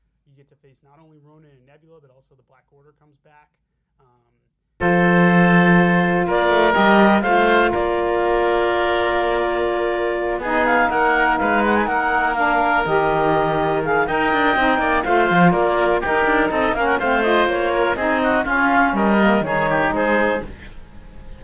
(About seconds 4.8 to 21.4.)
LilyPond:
<<
  \new Staff \with { instrumentName = "clarinet" } { \time 4/4 \tempo 4 = 123 c''2. d''4 | dis''4 f''4 d''2~ | d''2.~ d''8 dis''8 | f''8 fis''4 f''8 fis''16 gis''16 fis''4 f''8~ |
f''8 dis''2 f''8 g''4~ | g''4 f''4 d''4 ais'4 | dis''8 f''16 fis''16 f''8 dis''8 cis''4 dis''4 | f''4 dis''4 cis''4 c''4 | }
  \new Staff \with { instrumentName = "oboe" } { \time 4/4 a'2. ais'4~ | ais'4 c''4 ais'2~ | ais'2.~ ais'8 gis'8~ | gis'8 ais'4 b'4 ais'4.~ |
ais'2. dis''4~ | dis''8 d''8 c''4 ais'4 g'4 | a'8 ais'8 c''4. ais'8 gis'8 fis'8 | f'4 ais'4 gis'8 g'8 gis'4 | }
  \new Staff \with { instrumentName = "saxophone" } { \time 4/4 f'1 | g'4 f'2.~ | f'2.~ f'8 dis'8~ | dis'2.~ dis'8 d'8~ |
d'8 g'2 gis'8 ais'4 | dis'4 f'2 dis'4~ | dis'8 cis'8 c'8 f'4. dis'4 | cis'4. ais8 dis'2 | }
  \new Staff \with { instrumentName = "cello" } { \time 4/4 f2. ais8 a8 | g4 a4 ais2~ | ais2.~ ais8 b8~ | b8 ais4 gis4 ais4.~ |
ais8 dis2~ dis8 dis'8 d'8 | c'8 ais8 a8 f8 ais4 dis'8 d'8 | c'8 ais8 a4 ais4 c'4 | cis'4 g4 dis4 gis4 | }
>>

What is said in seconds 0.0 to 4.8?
You get to face not only Ronan and Nebula, but also the Black Order comes back. Um,